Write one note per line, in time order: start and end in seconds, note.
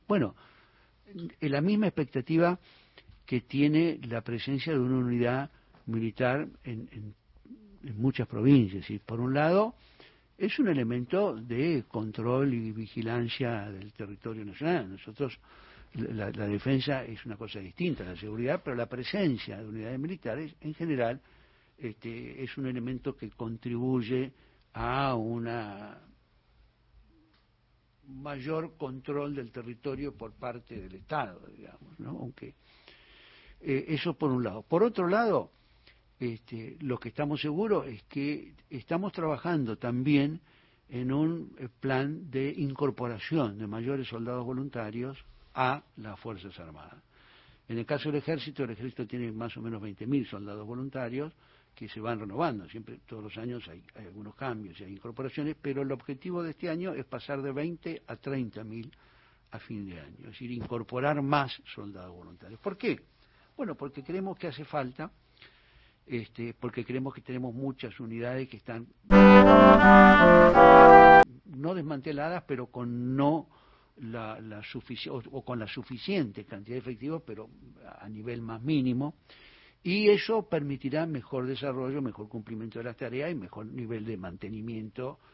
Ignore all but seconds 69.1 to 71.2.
69.10 69.81 G2
69.10 69.44 G3
69.10 69.44 B3
69.10 70.52 D4
69.44 69.80 A3
69.44 69.77 C4
69.77 70.17 G3
69.77 70.16 B3
69.77 70.48 D4
70.16 70.53 F3
70.16 70.52 A3
70.52 71.23 E3
70.52 71.23 A#3
70.52 70.88 C#4
70.52 71.23 G4
70.89 71.23 G4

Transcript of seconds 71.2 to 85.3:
no desmanteladas, pero con no la, la o, con la suficiente cantidad de efectivos, pero a nivel más mínimo, y eso permitirá mejor desarrollo, mejor cumplimiento de las tareas y mejor nivel de mantenimiento